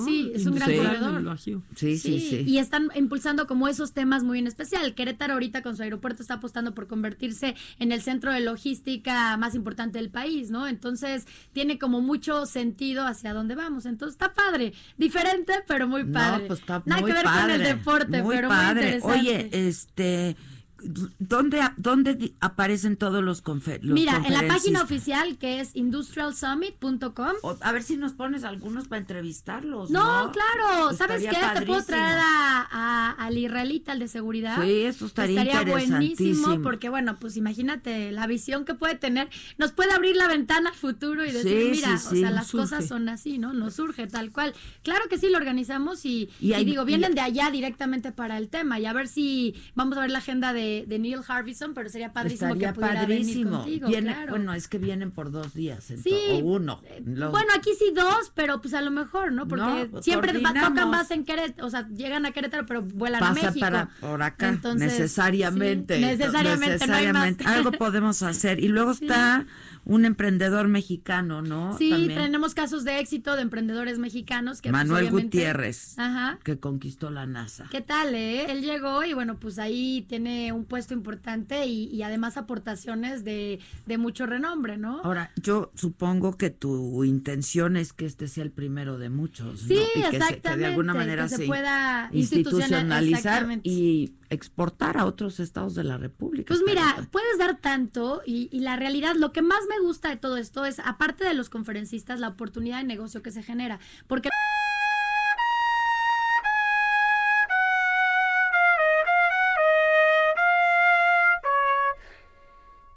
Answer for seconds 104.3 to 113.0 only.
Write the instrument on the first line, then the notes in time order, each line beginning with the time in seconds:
trumpet
104.30 G#5
105.37 A#5
106.43 G#5
107.48 F#5
108.52 F5
108.77 D#5
109.06 F5
109.30 F#5
109.56 D#5
110.36 F5
111.43 C#5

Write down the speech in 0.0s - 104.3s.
Sí, es un gran corredor. del Bajío. Sí, sí, sí. Y están impulsando como esos temas muy en especial. Querétaro ahorita con su aeropuerto está apostando por convertirse en el centro de logística más importante del país, ¿no? Entonces tiene como mucho sentido hacia dónde vamos. Entonces está padre, diferente pero muy padre. No, pues está Nada muy que ver padre, con el deporte, muy pero padre. muy interesante. Oye, este, ¿dónde, dónde aparecen todos los, confer los Mira, en la página oficial que es industrialsummit.com a ver si nos pones algunos para entrevistarlos. No, No, claro. ¿Sabes Estaría qué? Te puedo padrísimo. traer a, a- al israelita, al de seguridad. Sí, eso estaría buenísimo interesantísimo. porque, bueno, pues imagínate la visión que puede tener. Nos puede abrir la ventana al futuro y decir, Sí, mira, sí, o sí, sea, las surge. cosas son así, ¿no? Nos surge tal cual. Claro que sí, lo organizamos y, Y digo, y- vienen de allá directamente para el tema y a ver si vamos a ver la agenda de, de Neil Harbison, pero sería padrísimo Estaría que pudiera padrísimo. venir contigo, Viene- claro. Bueno, es que vienen por dos días, Sí. o uno. Eh, Bueno, aquí sí dos, pero pues a lo mejor, ¿no? Porque No, pues, siempre va- tocan más en Querétaro, o sea, llegan a Querétaro, pero vuelan a pasa México. para por acá Entonces, necesariamente sí, necesariamente, no hay más. necesariamente. algo podemos hacer y luego Sí. está un emprendedor mexicano no Sí, También. tenemos casos de éxito de emprendedores mexicanos que pues, Manuel obviamente- Gutiérrez Ajá. que conquistó la NASA ¿Qué tal, eh? Él llegó y bueno, pues ahí tiene un puesto importante y, y además aportaciones de, de, mucho renombre, ¿no? Ahora, yo supongo que tu intención es que este sea el primero de muchos, sí, ¿no? Y exactamente, que, de alguna manera se, se, pueda institucionalizar y exportar a otros estados de la República. Pues mira, puedes dar tanto y, y, la realidad, lo que más me gusta de todo esto es, aparte de los conferencistas, la oportunidad de negocio que se genera, porque